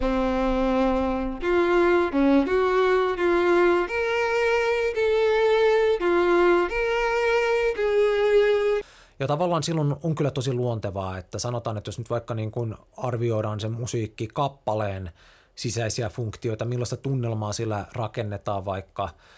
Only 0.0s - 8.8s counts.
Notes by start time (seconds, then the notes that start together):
0.00 C4
1.42 F4
2.12 C#4
2.46 F#4
3.17 F4
3.88 A#4
4.94 A4
5.99 F4
6.69 A#4
7.76 G#4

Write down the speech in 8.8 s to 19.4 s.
Ja tavallaan silloin on kyllä tosi luontevaa, että sanotaan, että jos nyt vaikka niin kun arvioidaan sen musiikki kappaleen sisäisiä funktioita, millaista tunnelmaa sillä rakennetaan vaikka–